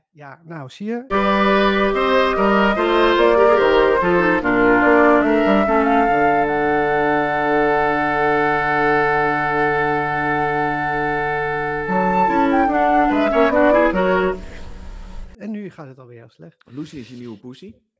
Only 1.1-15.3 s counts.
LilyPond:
<<
  \new Staff \with { instrumentName = "flute" } { \time 4/4 \tempo 4 = 145 d''2 dis''2~ | dis''4 d''4 c''2 | ais'4 d''4 e''4. f''8~ | f''4 fis''2.~ |
fis''1~ | fis''1~ | fis''2 a''4. g''8 | fis''4 e''4 d''4 cis''4 | }
  \new Staff \with { instrumentName = "oboe" } { \time 4/4 b'2 c''4 ais'4 | c''4. ais'4. a'4 | f'2 ais'4 a'4~ | a'1~ |
a'1~ | a'1~ | a'1~ | a'4 b'8 cis''8 fis'8 gis'8 ais'4 | }
  \new Staff \with { instrumentName = "clarinet" } { \time 4/4 g'1 | f'4. g'16 gis'16 g'4 f'8 dis'8 | d'2. cis'4 | d'1~ |
d'1~ | d'1~ | d'2. e'4 | d'4. cis'8 d'8 e'8 fis'4 | }
  \new Staff \with { instrumentName = "bassoon" } { \time 4/4 g2 c'4 g4 | a4 ais4 dis4 f4 | ais,4 ais4 a8 g8 a4 | d1~ |
d1~ | d1~ | d2 fis4 cis'4 | d'4 gis8 ais8 b4 fis4 | }
>>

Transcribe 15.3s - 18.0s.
En nu gaat het alweer heel slecht. Lucy is je nieuwe pussy.